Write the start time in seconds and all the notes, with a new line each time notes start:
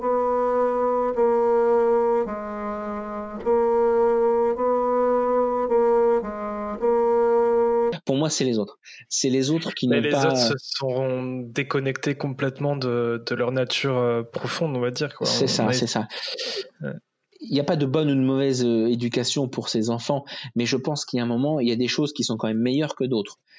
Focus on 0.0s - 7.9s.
0.00 B3
1.15 A#3
2.25 G#3
3.44 A#3
4.55 B3
5.68 A#3
6.21 G#3
6.79 A#3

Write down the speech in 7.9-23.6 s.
Pour moi, c'est les autres. C'est les autres qui n'ont pas. Les autres se sont déconnectés complètement de, de leur nature euh, profonde, on va dire. C'est ça, c'est ça. il n'y a pas de bonne ou de mauvaise euh, éducation pour ces enfants, mais je pense qu'il y a un moment, il y a des choses qui sont quand même meilleures que d'autres.